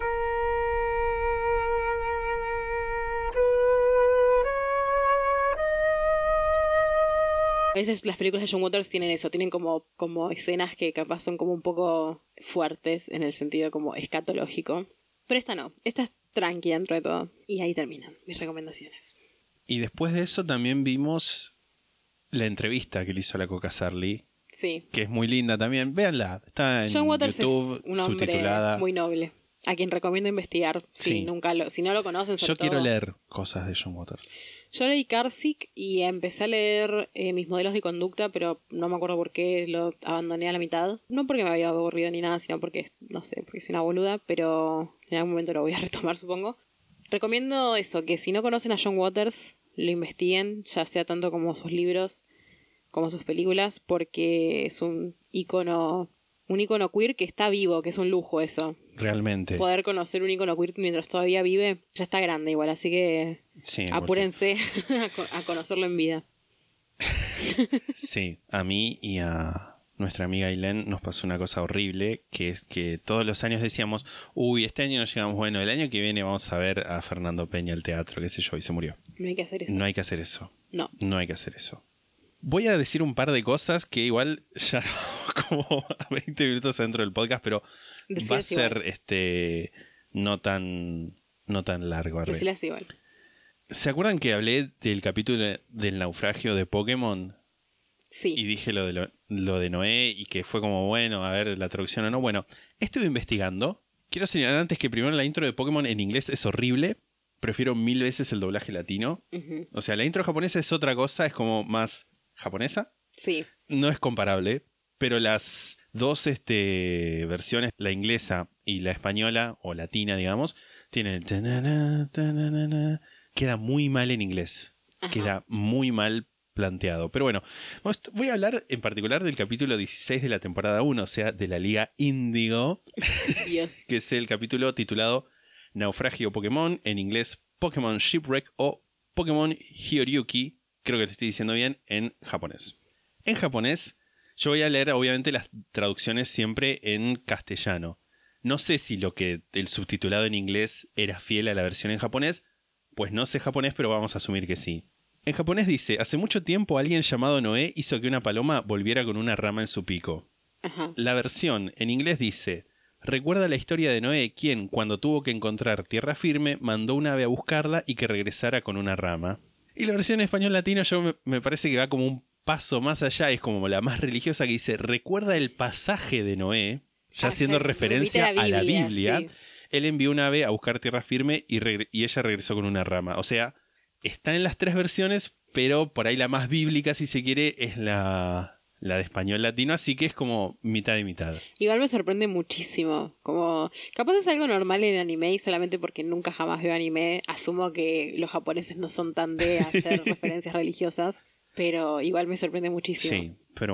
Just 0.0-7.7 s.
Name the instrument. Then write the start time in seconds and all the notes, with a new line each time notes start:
flute
0.00 A#4
3.34 B4
4.43 C#5
5.55 D#5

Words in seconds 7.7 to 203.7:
veces las películas de John Waters tienen eso, tienen como, como escenas que capaz son como un poco fuertes en el sentido como escatológico. Pero esta no, esta es tranqui dentro de todo. Y ahí terminan mis recomendaciones. Y después de eso también vimos la entrevista que le hizo a la Coca Sarli, Sí. que es muy linda también. Véanla, está en John Waters YouTube, es un hombre subtitulada. muy noble, a quien recomiendo investigar si Sí. nunca lo, si no lo conocen. sobre Yo quiero todo. leer cosas de John Waters. Yo leí Karsic y empecé a leer eh, mis modelos de conducta, pero no me acuerdo por qué lo abandoné a la mitad. No porque me había aburrido ni nada, sino porque, no sé, porque soy una boluda, pero en algún momento lo voy a retomar, supongo. Recomiendo eso, que si no conocen a John Waters, lo investiguen, ya sea tanto como sus libros como sus películas, porque es un icono, un icono queer que está vivo, que es un lujo eso. Realmente. Poder conocer un icono queer mientras todavía vive, ya está grande igual, así que Sí, apúrense a conocerlo en vida. Sí, a mí y a nuestra amiga Ailén nos pasó una cosa horrible, que es que todos los años decíamos, uy, este año no llegamos, bueno, el año que viene vamos a ver a Fernando Peña al teatro, qué sé yo, y se murió. No hay que hacer eso. No hay que hacer eso. No. No hay que hacer eso. Voy a decir un par de cosas que igual ya como a 20 minutos dentro del podcast, pero va a ser igual. este no tan no tan largo. igual. ¿Se acuerdan que hablé del capítulo del naufragio de Pokémon? Sí. Y dije lo de, lo, lo de Noé y que fue como, bueno, a ver la traducción o no. Bueno, estuve investigando. Quiero señalar antes que primero la intro de Pokémon en inglés es horrible. Prefiero mil veces el doblaje latino. O sea, la intro japonesa es otra cosa, es como más japonesa. Sí. No es comparable, pero las dos este, versiones, la inglesa y la española, o latina, digamos, tienen... tanana, tanana, Queda muy mal en inglés. Queda muy mal planteado. Pero bueno, voy a hablar en particular del capítulo 16 de la temporada 1, o sea, de la Liga Índigo, que es el capítulo titulado Naufragio Pokémon, en inglés Pokémon Shipwreck o Pokémon Hyoryuki, creo que lo estoy diciendo bien, en japonés. En japonés, yo voy a leer obviamente las traducciones siempre en castellano. No sé si lo que el subtitulado en inglés era fiel a la versión en japonés, pues no sé japonés, pero vamos a asumir que sí. En japonés dice, hace mucho tiempo alguien llamado Noé hizo que una paloma volviera con una rama en su pico. Ajá. La versión en inglés dice, recuerda la historia de Noé, quien, cuando tuvo que encontrar tierra firme, mandó un ave a buscarla y que regresara con una rama. Y la versión en español latino yo me, me parece que va como un paso más allá, es como la más religiosa que dice, recuerda el pasaje de Noé, ya Ah, haciendo ya, referencia a a la Biblia, sí. Él envió una ave a buscar tierra firme y, y ella regresó con una rama. O sea, está en las tres versiones, pero por ahí la más bíblica, si se quiere, es la, la de español latino, así que es como mitad y mitad. Igual me sorprende muchísimo. Como, capaz es algo normal en anime y solamente porque nunca jamás veo anime, asumo que los japoneses no son tan de hacer referencias religiosas, pero igual me sorprende muchísimo. Sí, pero